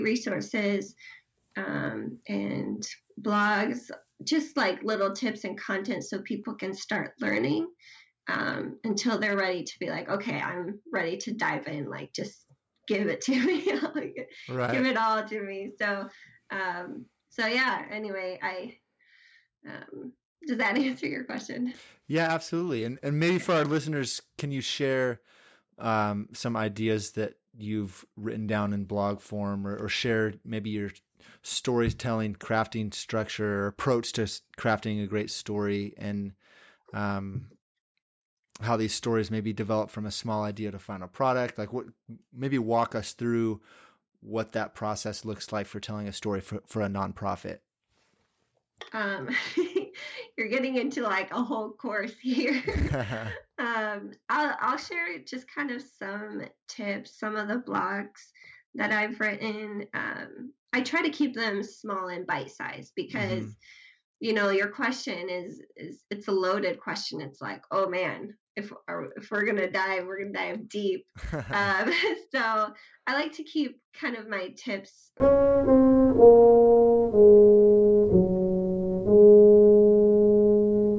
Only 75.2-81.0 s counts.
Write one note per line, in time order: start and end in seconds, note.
75.20 75.66 C#4
75.66 76.15 C4
76.18 77.12 A#3
77.12 78.09 G#3
78.11 79.05 F#3
79.05 80.99 G#3